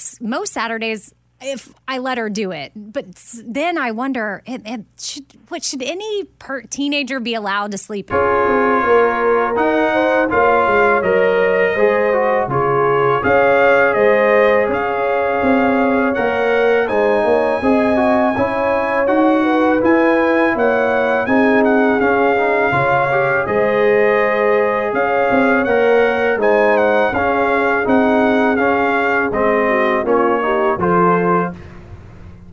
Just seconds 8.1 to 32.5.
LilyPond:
<<
  \new Staff \with { instrumentName = "trumpet" } { \time 4/4 \tempo 4 = 82 cis''2 fis''4 f''4 | dis''2 cis''4 f''4 | dis''4 f''2 fis''4 | gis''2. fis''4 |
gis''4 fis''4 gis''8 fis''8 f''4~ | f''4 dis''2 f''4 | fis''4 gis''8 fis''8 f''4 fis''4 | f''4 dis''4 cis''4 c''4 | }
  \new Staff \with { instrumentName = "horn" } { \time 4/4 gis'4 ais'4. c''8 cis''4~ | cis''4 c''4 gis'4 cis''4 | c''4 cis''2. | c''8 cis''8 dis''4 cis''4. b'8~ |
b'4 cis''4 gis'2 | cis''4 c''2 cis''4~ | cis''4 c''4 gis'2~ | gis'4. fis'8 f'8 g'8 a'4 | }
  \new Staff \with { instrumentName = "trombone" } { \time 4/4 f'2 dis'4 f'4 | ais'4 gis'8 fis'8 f'4 gis'4~ | gis'2. ais'4 | dis'4 gis'8 fis'8 e'4 fis'4 |
e'2 dis'4 cis'8 dis'8 | f'8 g'8 gis'2. | ais'4 dis'4 cis'4 dis'4 | cis'4 c'4 cis'8 dis'8 f'4 | }
  \new Staff \with { instrumentName = "tuba" } { \time 4/4 cis'8 c'8 ais4 dis'4 ais8 gis8 | fis4 gis4 cis4 cis'4 | gis4 cis'4 c'4 ais4 | gis8 ais8 c'4 cis'4 dis'4 |
e'4 ais4 c'4 cis'4 | cis4 gis2 cis'8 c'8 | ais4 gis4 cis'4 c'4 | cis'4 gis4 ais4 f4 | }
>>